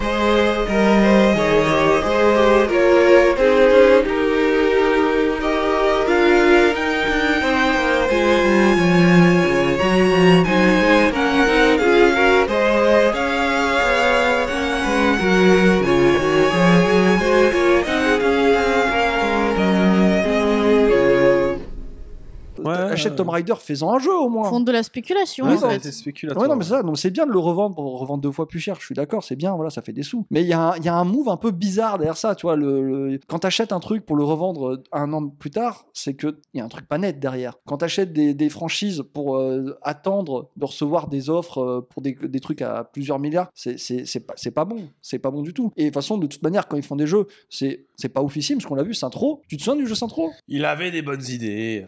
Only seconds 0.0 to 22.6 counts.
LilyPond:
<<
  \new Staff \with { instrumentName = "violin" } { \time 4/4 \tempo 4 = 89 dis''1 | cis''4 c''4 ais'2 | dis''4 f''4 g''2 | gis''2~ gis''8 ais''4 gis''8~ |
gis''8 fis''4 f''4 dis''4 f''8~ | f''4. fis''2 gis''8~ | gis''2~ gis''8 fis''8 f''4~ | f''4 dis''2 cis''4 | }
  \new Staff \with { instrumentName = "violin" } { \time 4/4 c''4 ais'8 c''8 cis''4 c''4 | ais'4 gis'4 g'2 | ais'2. c''4~ | c''4 cis''2~ cis''8 c''8~ |
c''8 ais'4 gis'8 ais'8 c''4 cis''8~ | cis''2 b'8 ais'4 cis''8~ | cis''4. c''8 cis''8 dis''16 gis'4~ gis'16 | ais'2 gis'2 | }
  \new Staff \with { instrumentName = "viola" } { \time 4/4 gis'4 ais'4 gis'8 g'8 gis'8 g'8 | f'4 dis'2. | g'4 f'4 dis'2 | f'2~ f'8 fis'4 dis'8~ |
dis'8 cis'8 dis'8 f'8 fis'8 gis'4.~ | gis'4. cis'4 fis'4 f'8 | fis'8 gis'4 fis'8 f'8 dis'8 cis'4~ | cis'2 c'4 f'4 | }
  \new Staff \with { instrumentName = "cello" } { \time 4/4 gis4 g4 dis4 gis4 | ais4 c'8 cis'8 dis'2~ | dis'4 d'4 dis'8 d'8 c'8 ais8 | gis8 g8 f4 cis8 fis8 f8 fis8 |
gis8 ais8 c'8 cis'4 gis4 cis'8~ | cis'8 b4 ais8 gis8 fis4 cis8 | dis8 f8 fis8 gis8 ais8 c'8 cis'8 c'8 | ais8 gis8 fis4 gis4 cis4 | }
>>